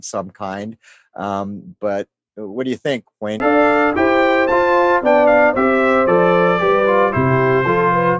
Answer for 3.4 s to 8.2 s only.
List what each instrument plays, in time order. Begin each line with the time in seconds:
3.40 tuba D4, trombone A4, horn D5, trumpet F5
3.95 tuba E4, trombone G4, horn C5, trumpet G5
4.47 tuba F4, trombone F4, trumpet A5
5.01 tuba B3, trombone D4, horn D5, trumpet G5
5.26 trumpet F5
5.52 tuba C4, trombone G4, horn C5, trumpet E5
6.06 tuba F3, trombone A4, trumpet D5
6.59 tuba G3, trombone G4, horn B4
6.86 trombone F4
7.11 tuba C3, trombone E4, horn G4, trumpet C5
7.64 tuba F3, trombone F4, horn A4
7.92 horn B4